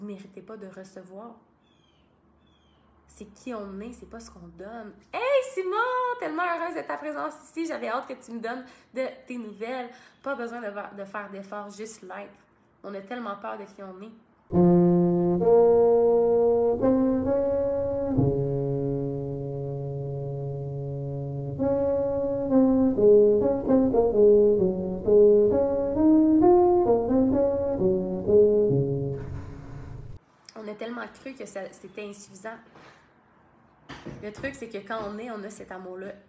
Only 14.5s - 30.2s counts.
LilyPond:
\new Staff \with { instrumentName = "tuba" } { \time 4/4 \tempo 4 = 131 f2 ais2~ | ais4 c'4 cis'2 | cis1~ | cis2.~ cis8 cis'8~ |
cis'4. c'4 gis4 cis'8 | c'8 ais8 gis4 fis4 gis4 | cis'4 dis'4 f'4 ais8 c'8 | cis'4 fis4 gis4 cis4 | }